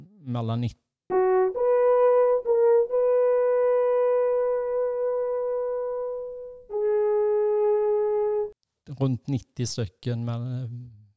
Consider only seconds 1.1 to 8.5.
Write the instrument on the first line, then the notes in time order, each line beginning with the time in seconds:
horn
1.10 F#4
1.55 B4
2.45 A#4
2.89 B4
6.69 G#4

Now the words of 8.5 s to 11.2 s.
runt 90 stycken mellan